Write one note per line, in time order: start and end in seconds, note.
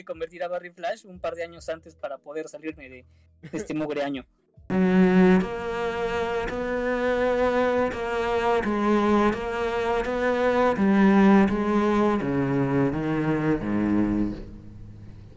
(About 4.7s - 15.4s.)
4.70 5.40 F#3
5.40 6.48 A#3
6.49 7.91 B3
7.92 8.63 A#3
8.64 9.33 G#3
9.33 10.04 A#3
10.04 10.76 B3
10.76 11.48 G3
11.49 12.20 G#3
12.21 12.92 C#3
12.92 13.60 D#3
13.60 14.32 G#2